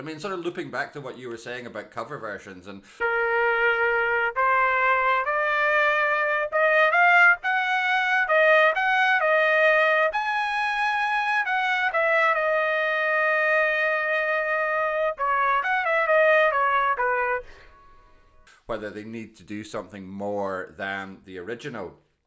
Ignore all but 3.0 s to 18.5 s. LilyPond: \new Staff \with { instrumentName = "trumpet" } { \time 4/4 \tempo 4 = 133 ais'2. c''4~ | c''4 d''2~ d''8. dis''16~ | dis''8. f''4 fis''2 dis''16~ | dis''8. fis''4 dis''2 gis''16~ |
gis''2~ gis''8. fis''4 e''16~ | e''8. dis''2.~ dis''16~ | dis''2. cis''4 | fis''8 e''8 dis''4 cis''4 b'4 | }